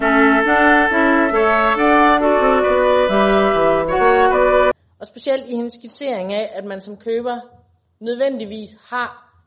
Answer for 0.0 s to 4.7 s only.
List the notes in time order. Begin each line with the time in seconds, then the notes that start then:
0.00 A3 C#4 A4 E5
0.44 D4 F#5
0.90 C#4 E4 E5
1.30 A3 A4 C#5
1.75 D4 D5 F#5
2.20 F#4 A4 D5
2.39 C4
2.62 B3 B4
3.08 G3 G4 E5
3.53 E3
3.87 F#4 C#5 F#5
3.98 A#3
4.29 B3 B4 D5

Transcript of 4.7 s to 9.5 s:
Og specielt i hendes skitsering af, at man som køber nødvendigvis har